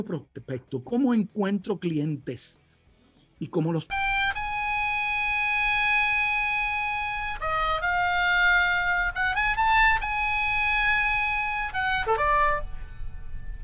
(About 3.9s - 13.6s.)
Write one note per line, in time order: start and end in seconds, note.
3.90 4.33 G5
4.35 7.39 G#5
7.40 7.81 D#5
7.81 9.12 F5
9.15 9.34 F#5
9.34 9.56 G#5
9.56 10.00 A5
10.00 11.73 G#5
11.73 12.05 F#5
12.06 12.17 A4
12.17 12.60 D5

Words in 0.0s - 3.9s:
prospecto? ¿Cómo encuentro clientes? ¿Y cómo los